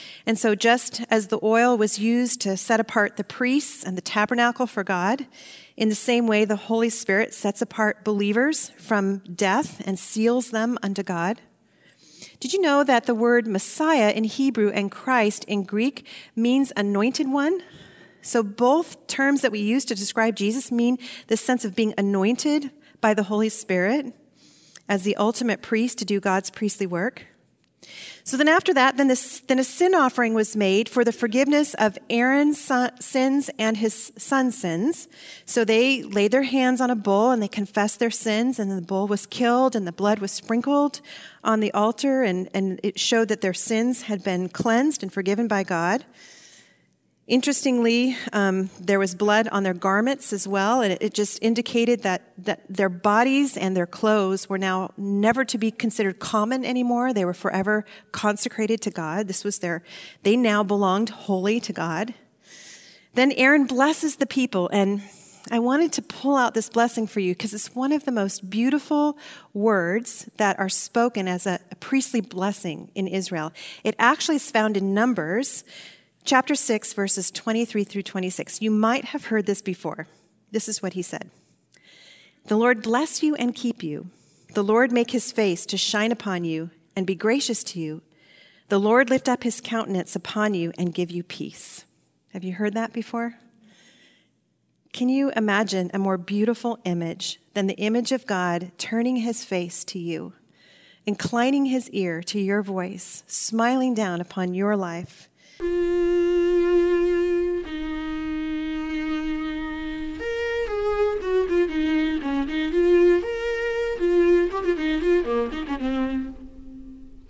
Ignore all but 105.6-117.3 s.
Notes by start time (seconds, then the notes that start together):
105.60 F4
107.65 D#4
110.19 A#4
110.67 G#4
111.21 F#4
111.48 F4
111.68 D#4
112.22 C#4
112.47 D#4
112.72 F4
113.22 A#4
113.98 F4
114.51 G4
114.64 F4
114.77 D#4
115.01 F4
115.24 A#3
115.52 D#4
115.67 C#4
115.78 C4